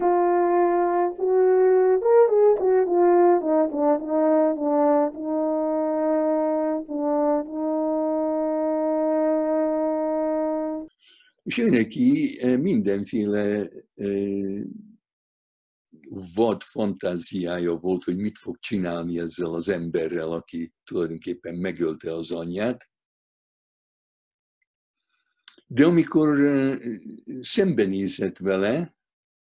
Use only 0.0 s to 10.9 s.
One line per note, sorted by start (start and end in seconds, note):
0.00 1.14 F4
1.18 2.01 F#4
2.01 2.28 A#4
2.28 2.57 G#4
2.59 2.86 F#4
2.86 3.41 F4
3.41 3.69 D#4
3.71 3.98 D4
3.98 4.55 D#4
4.55 5.12 D4
5.14 6.85 D#4
6.88 7.45 D4
7.45 10.88 D#4